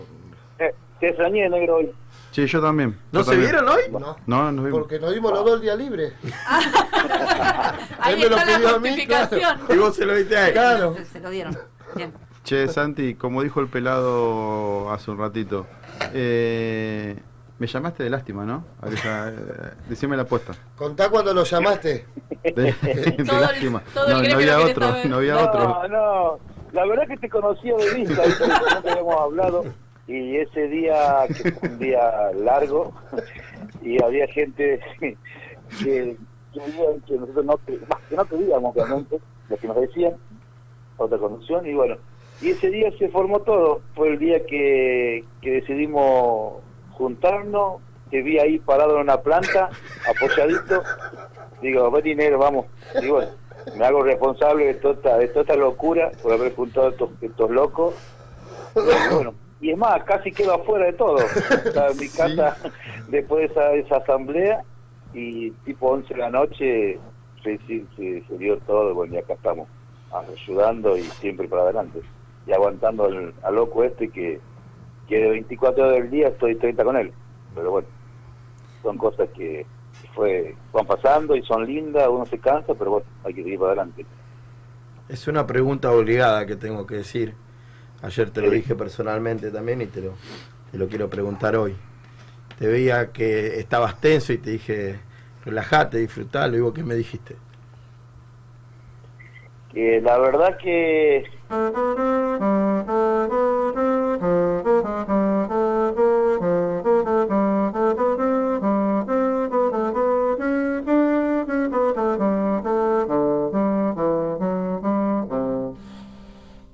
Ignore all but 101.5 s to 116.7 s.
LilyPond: \new Staff \with { instrumentName = "bassoon" } { \time 4/4 \tempo 4 = 135 a8 b8 c'4 g4 a4 | b4 c'4 f4 ais8 gis8 | g4 a4 ais4 f4 | ais8 a8 g4 a8 b8 c'4 |
g4 c'4 b8 a8 b4 | cis'4 d'4. cis'8 b8 a8 | g4 a4 d4 g4 | e4 fis4 g4 c4 | }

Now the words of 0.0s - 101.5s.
Eh, te extrañé, negro, hoy. Sí, yo también. ¿No Yo se también. vieron hoy? No, No, nos vimos. porque nos dimos los dos el día libre. Ahí Él me lo está la pidió a mí, justificación. Y vos se lo diste a él. Claro. Se, se lo dieron. Bien. Che, Santi, como dijo el pelado hace un ratito, eh, me llamaste de lástima, ¿no? Eh, decime la aposta. Contá cuando lo llamaste. De, de Todo el- lástima. todo no, no había otro, saber. no había no, otro. no, la verdad que te conocía de vista, no te habíamos hablado. Y ese día, que fue un día largo, y había gente que, que, creían que nosotros no, que no creíamos, obviamente, lo que nos decían, otra condición, y bueno, y ese día se formó todo. Fue el día que, que decidimos juntarnos, te vi ahí parado en una planta, apoyadito, digo, ven dinero, vamos. Y bueno, me hago responsable de toda esta, de toda esta locura por haber juntado a estos, estos locos. Y bueno, y es más, casi quedo afuera de todo. Estaba en mi casa después de esa, esa asamblea y tipo 11 de la noche se, se, se- se dio todo. Bueno, y acá estamos ayudando y siempre para adelante. Y aguantando al, al loco este que, que de 24 horas del día estoy 30 con él. Pero bueno, son cosas que fue van pasando y son lindas, uno se cansa, pero bueno, hay que seguir para adelante. Es una pregunta obligada que tengo que decir. Ayer te lo Sí. dije personalmente también y te lo, te lo quiero preguntar hoy. Te veía que estabas tenso y te dije, relajate, disfrutalo. Y vos, ¿qué me dijiste? Eh, la verdad que